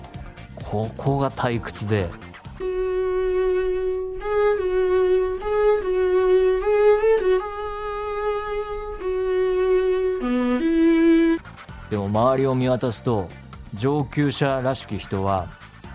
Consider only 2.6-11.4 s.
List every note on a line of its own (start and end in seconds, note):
2.60 4.19 F#4
4.21 4.58 G#4
4.58 5.38 F#4
5.41 5.81 G#4
5.81 6.61 F#4
6.61 7.00 G#4
7.00 7.20 A4
7.20 7.39 F#4
7.39 8.99 G#4
9.00 10.20 F#4
10.21 10.60 B3
10.60 11.37 E4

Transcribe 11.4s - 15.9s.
でも周りを見渡すと上級者らしき人は